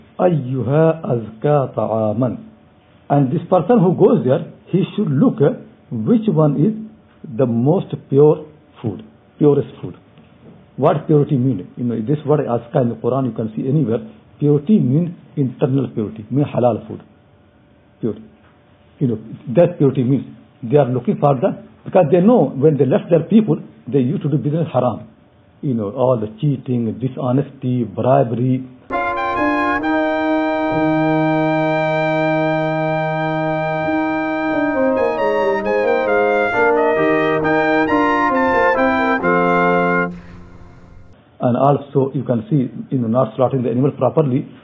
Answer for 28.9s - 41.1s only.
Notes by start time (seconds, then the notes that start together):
28.90 C#4 F4 A#4 F5
29.16 G5
29.35 D4 G#5
29.78 D#4 G5
30.71 D#3
33.84 D#4
34.52 D4
34.73 C4 C5
34.95 A#3 G#5
35.14 G#3 C#5 A#5
35.41 G3
35.63 G#3 C5 G#5
35.82 A#3 G5
36.05 G#3 F5
36.52 A#3 D4 A#4
36.75 D#5
36.95 D#3 G4
37.41 D#4 G5
37.87 D4 F4 A#5
38.29 C4 C5 A5
38.53 A#3
38.73 C4 E4 G5
38.98 A#4
39.21 F3 C4 A4 F5